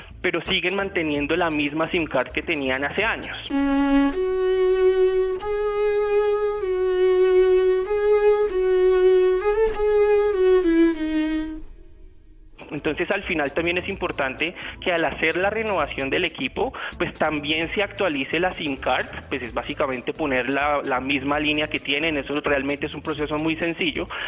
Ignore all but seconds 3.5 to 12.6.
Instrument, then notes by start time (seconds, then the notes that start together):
viola
3.50 C#4
4.12 F#4
5.40 G#4
6.61 F#4
7.85 G#4
8.50 F#4
9.41 G#4
9.55 A4
9.75 G#4
10.33 F#4
10.63 E4
10.95 D#4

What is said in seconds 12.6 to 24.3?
Entonces al final también es importante que al hacer la renovación del equipo, pues también se actualice la SIM card, pues es básicamente poner la, la misma línea que tienen, eso realmente es un proceso muy sencillo,